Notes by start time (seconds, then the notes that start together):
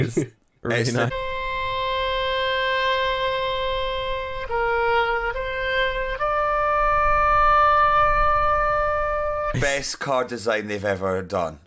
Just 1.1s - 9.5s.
1.10 C5
4.49 A#4
5.34 C5
6.19 D5